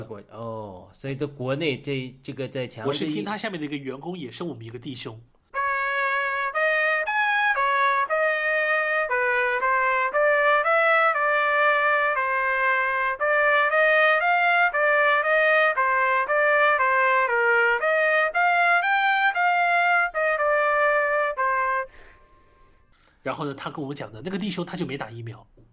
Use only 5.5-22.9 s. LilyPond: \new Staff \with { instrumentName = "trumpet" } { \time 4/4 \tempo 4 = 117 cis''2 dis''4 gis''4 | cis''4 dis''2 b'4 | c''4 d''4 e''4 d''4~ | d''4 c''2 d''4 |
dis''4 f''4 d''4 dis''4 | c''4 d''4 c''4 ais'4 | dis''4 f''4 g''4 f''4~ | f''8 dis''8 d''2 c''4 | }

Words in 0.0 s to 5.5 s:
国哦，所以在国内这这个在强我是听他下面的一个员工，也是我们一个弟兄，